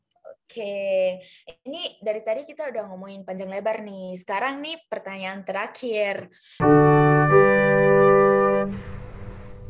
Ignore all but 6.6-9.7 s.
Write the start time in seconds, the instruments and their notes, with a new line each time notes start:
6.60 tuba D3, trombone F#4, horn A4, trumpet D5
7.29 tuba G3, trombone G4, horn B4